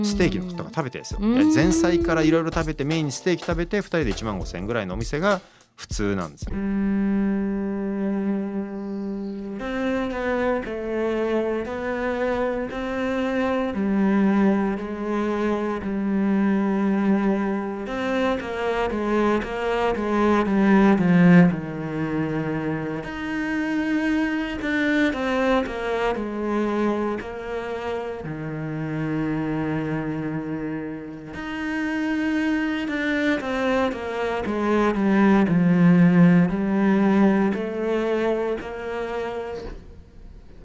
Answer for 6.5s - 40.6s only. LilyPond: \new Staff \with { instrumentName = "cello" } { \time 4/4 \tempo 4 = 58 g2. c'8 b8 | a4 b4 c'4 g4 | gis4 g2 c'8 ais8 | gis8 ais8 gis8 g8 f8 dis4. |
dis'4. d'8 c'8 ais8 gis4 | ais4 dis2. | dis'4. d'8 c'8 ais8 gis8 g8 | f4 g4 a4 ais4 | }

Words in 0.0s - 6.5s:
ステーキのとか食べてですよ。前菜からいろいろ食べてメインにステーキ食べて2人で1万5千円ぐらいのお店が 普通なんですよ。